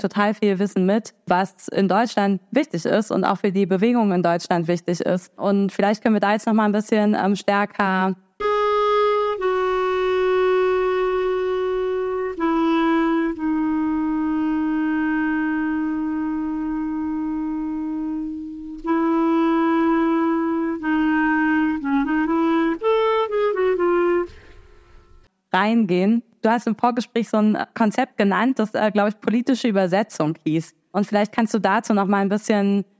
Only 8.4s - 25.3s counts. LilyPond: \new Staff \with { instrumentName = "clarinet" } { \time 4/4 \tempo 4 = 121 gis'2 fis'2~ | fis'1 | e'2 dis'2~ | dis'1~ |
dis'1~ | dis'4 e'2.~ | e'4 dis'2 cis'8 dis'8 | e'4 a'4 gis'8 fis'8 f'4 | }